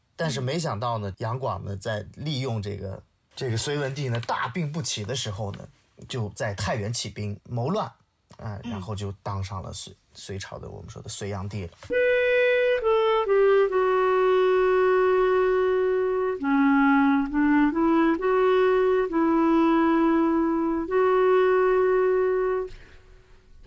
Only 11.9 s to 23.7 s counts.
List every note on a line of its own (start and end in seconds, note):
11.90 12.80 B4
12.81 13.26 A4
13.26 13.69 G4
13.69 16.37 F#4
16.38 17.28 C#4
17.29 17.71 D4
17.71 18.16 E4
18.18 19.08 F#4
19.08 20.87 E4
20.87 22.66 F#4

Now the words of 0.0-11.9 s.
但是没想到呢杨广呢在利用这个这个隋文帝呢大病不起的时候呢，就在太原起兵谋乱，啊，然后就当上了隋隋朝的我们说的隋炀帝了。